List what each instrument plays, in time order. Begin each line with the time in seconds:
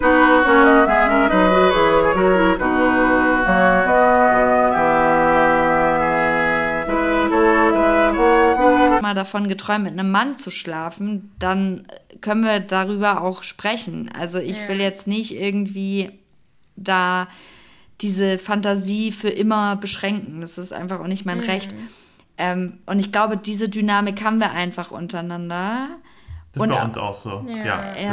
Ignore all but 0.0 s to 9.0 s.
0.00 bassoon B3, clarinet D#4, oboe F#4, flute B4
0.43 bassoon A#3, clarinet C#4, flute C#5
0.64 flute D#5
0.85 bassoon G#3, clarinet B3, oboe G#4, flute E5
1.06 clarinet C#4, oboe A#4
1.28 bassoon F#3, clarinet D#4, oboe B4, flute D#5
1.50 clarinet F#4
1.70 bassoon E3, clarinet G#4, flute C#5
2.03 oboe G#4
2.14 bassoon F#3, clarinet F#4, oboe A#4
2.34 clarinet E4
2.57 bassoon B2, clarinet D#4, oboe F#4, flute B4
3.42 bassoon F#3, clarinet A#3, flute C#5
3.83 clarinet B3, bassoon B3, flute D#5
4.31 bassoon B2
4.70 bassoon E3, oboe G4, flute E5
5.99 oboe G#4
6.86 bassoon G#3, clarinet E4, oboe B4
7.30 bassoon A3, oboe A4, flute C#5
7.69 bassoon G#3, oboe B4, flute E5
8.12 bassoon A#3, oboe C#5, flute F#5
8.55 bassoon B3, clarinet D4, oboe B4
8.89 oboe A4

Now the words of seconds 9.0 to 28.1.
mal davon geträumt, mit einem Mann zu schlafen, dann können wir darüber auch sprechen. Also ich ja. will jetzt nicht irgendwie da diese Fantasie für immer beschränken. Das ist einfach auch nicht mein mhm. Recht. Ähm, und ich glaube, diese Dynamik haben wir einfach untereinander. Das ist bei uns auch so. Ja. ja, ja.